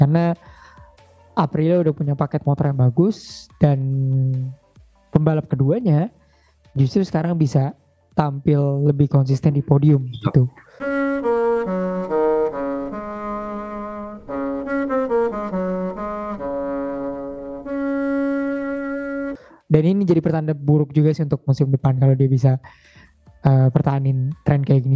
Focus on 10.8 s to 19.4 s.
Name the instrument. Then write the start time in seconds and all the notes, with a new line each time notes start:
bassoon
10.80 C#4
11.22 A#3
11.65 F#3
12.08 D#3
12.51 C#3
12.90 G#3
14.27 C#3
14.64 C#4
14.89 C4
15.08 A#3
15.30 G#3
15.50 F#3
15.95 G#3
16.37 C#3
17.64 C#4